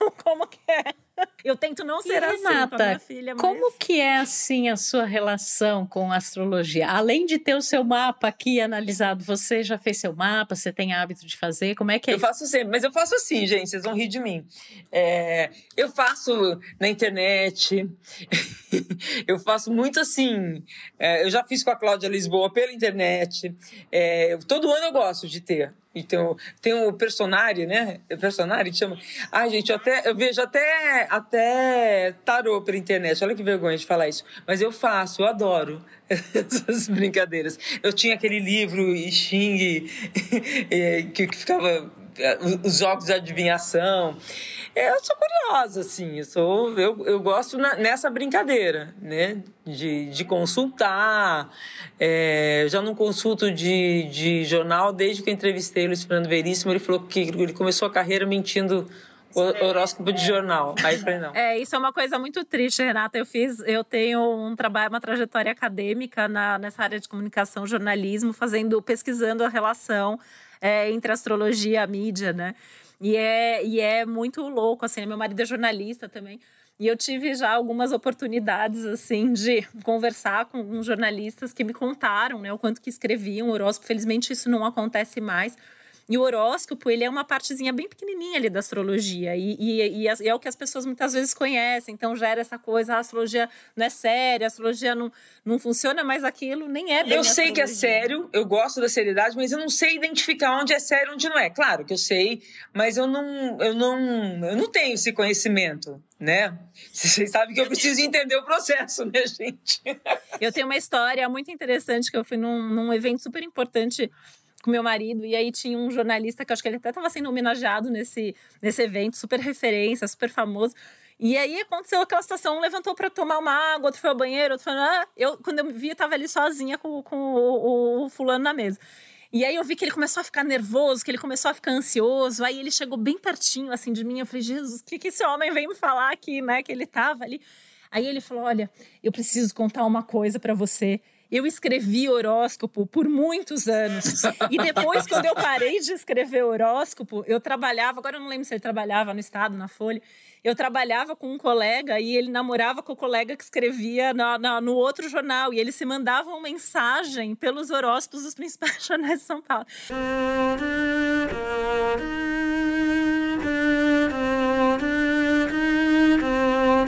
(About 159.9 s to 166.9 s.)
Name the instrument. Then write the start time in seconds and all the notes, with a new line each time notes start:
cello
159.90 C4
160.58 D4
161.31 A#3
161.98 D#4
163.43 D4
164.10 C4
164.79 D4
165.50 D#4
166.20 C4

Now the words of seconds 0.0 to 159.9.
como que é. Eu tento não ser e, assim Renata, com a minha filha. Mas... Como que é assim a sua relação com a astrologia? Além de ter o seu mapa aqui analisado, você já fez seu mapa? Você tem hábito de fazer? Como é que é? Eu faço sempre, mas eu faço assim, gente. Vocês vão rir de mim. É, eu faço na internet. eu faço muito assim. É, eu já fiz com a Cláudia Lisboa pela internet. É, todo ano eu gosto de ter. Então, tem o personagem, né? O personagem chama. Ai, gente, eu, até, eu vejo até, até tarô pela internet. Olha que vergonha de falar isso. Mas eu faço, eu adoro essas brincadeiras. Eu tinha aquele livro I Ching, é, que, que ficava os jogos de adivinhação. É, eu sou curiosa, assim, eu, sou, eu, eu gosto na, nessa brincadeira, né? De, de consultar. É, já não consulto de, de jornal desde que eu entrevistei o Luiz Fernando Veríssimo. Ele falou que ele começou a carreira mentindo horóscopo de jornal. Aí falei, não. É, isso é uma coisa muito triste, Renata. Eu fiz, eu tenho um trabalho, uma trajetória acadêmica na, nessa área de comunicação, jornalismo, fazendo, pesquisando a relação é, entre astrologia e a mídia, né? E é, e é muito louco, assim, meu marido é jornalista também. E eu tive já algumas oportunidades, assim, de conversar com jornalistas que me contaram, né, o quanto que escreviam horóscopo. Felizmente isso não acontece mais e o horóscopo, ele é uma partezinha bem pequenininha ali da astrologia. E, e, e, é o que as pessoas muitas vezes conhecem. Então gera essa coisa, a astrologia não é séria, a astrologia não, não funciona, mas aquilo nem é bem Eu sei que é sério, eu gosto da seriedade, mas eu não sei identificar onde é sério e onde não é. Claro que eu sei, mas eu não, eu não, eu não tenho esse conhecimento né? Vocês sabem que eu preciso entender o processo, né, gente? Eu tenho uma história muito interessante que eu fui num, num evento super importante com meu marido, e aí tinha um jornalista que acho que ele até estava sendo homenageado nesse, nesse evento, super referência, super famoso. E aí aconteceu aquela situação, um levantou para tomar uma água, outro foi ao banheiro, outro foi. Ah, eu, quando eu vi, eu tava ali sozinha com, com o, o, fulano na mesa. E aí eu vi que ele começou a ficar nervoso, que ele começou a ficar ansioso. Aí ele chegou bem pertinho assim de mim. Eu falei, Jesus, o que, que esse homem veio me falar aqui, né? Que ele tava ali. Aí ele falou: Olha, eu preciso contar uma coisa para você. Eu escrevi horóscopo por muitos anos. E depois, quando eu parei de escrever horóscopo, eu trabalhava, agora eu não lembro se ele trabalhava no Estado, na Folha, eu trabalhava com um colega e ele namorava com o colega que escrevia no, no, no outro jornal. E eles se mandavam mensagem pelos horóscopos dos principais jornais de São Paulo.